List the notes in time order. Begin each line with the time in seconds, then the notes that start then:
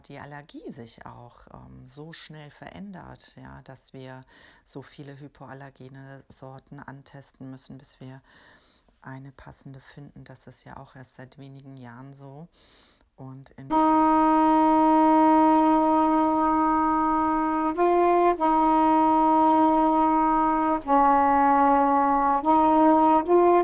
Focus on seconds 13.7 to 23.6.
13.70 D#4
17.73 F4
18.35 D#4
20.82 C#4
22.42 D#4
23.23 F4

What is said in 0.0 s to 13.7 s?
die Allergie sich auch ähm, so schnell verändert, ja, dass wir so viele hypoallergene Sorten antesten müssen, bis wir eine passende finden. Das ist ja auch erst seit wenigen Jahren so. Und in